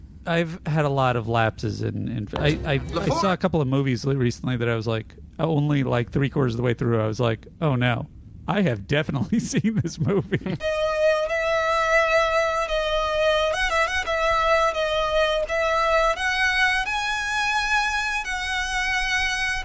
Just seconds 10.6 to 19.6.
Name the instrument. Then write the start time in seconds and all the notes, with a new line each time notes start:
violin
10.60 D#5
11.28 E5
12.68 D#5
13.53 F#5
13.70 E5
13.87 F#5
14.06 E5
14.74 D#5
15.48 E5
16.16 F#5
16.85 G#5
18.24 F#5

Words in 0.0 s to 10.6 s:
I've had a lot of lapses in. in I, I, I saw a couple of movies recently that I was like only like three quarters of the way through. I was like, oh no, I have definitely seen this movie.